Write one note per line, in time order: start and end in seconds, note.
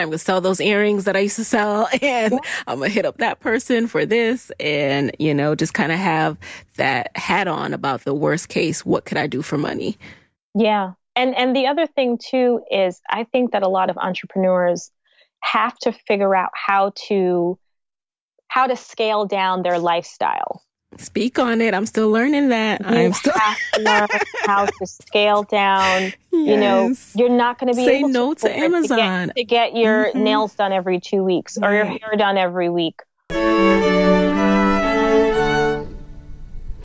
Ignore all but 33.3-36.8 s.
33.30 33.56 A3
33.30 33.82 E4
33.30 34.33 A4
33.30 33.80 C#5
33.56 33.81 G3
33.81 34.32 F#3
33.81 34.80 D4
33.81 34.31 D5
34.33 34.83 G3
34.33 34.82 B4
34.33 35.31 E5
34.80 35.34 A3
34.80 35.30 C#4
34.80 35.82 A4
35.31 35.84 D3
35.31 35.83 A3
35.31 35.81 F#5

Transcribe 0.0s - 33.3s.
I'm gonna sell those earrings that I used to sell and I'm gonna hit up that person for this and, you know, just kind of have that hat on about the worst case. What could I do for money? Yeah. And, and the other thing too is I think that a lot of entrepreneurs have to figure out how to, how to scale down their lifestyle Speak on it. I'm still learning that. You I'm still have to learn how to scale down. Yes. You know, you're not going to be say able no to, to Amazon to get, to get your mm-hmm. nails done every two weeks or your hair done every week,